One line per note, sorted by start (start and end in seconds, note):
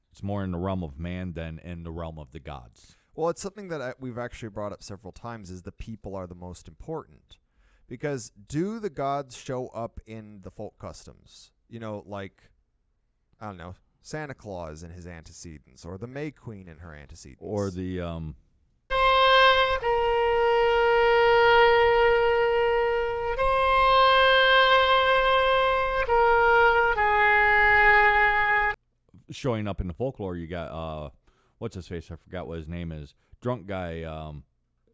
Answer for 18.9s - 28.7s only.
18.90 19.78 C5
19.82 23.37 A#4
23.37 26.05 C5
26.07 26.96 A#4
26.96 28.74 G#4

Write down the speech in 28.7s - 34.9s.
showing up in the folklore, you got uh, what's his face? I forgot what his name is. Drunk guy, um,